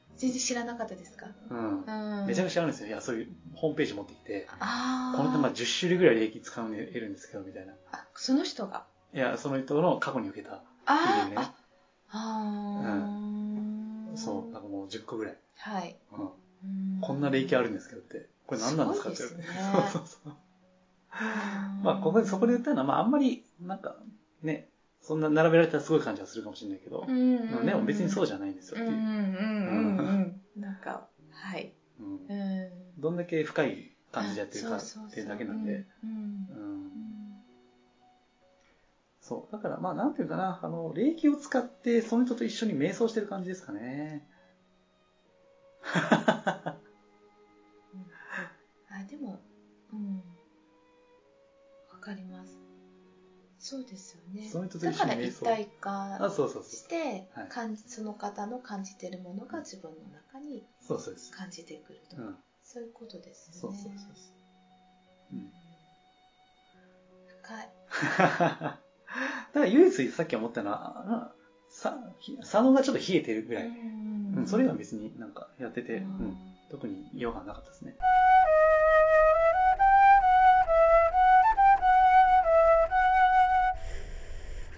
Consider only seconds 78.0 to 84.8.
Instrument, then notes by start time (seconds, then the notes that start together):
flute
78.00 F#5
78.45 D#5
79.33 E5
79.52 F#5
79.78 G5
80.20 F#5
80.66 E5
81.10 F#5
81.42 A5
81.56 G5
81.79 F#5
82.43 E5
82.88 F#5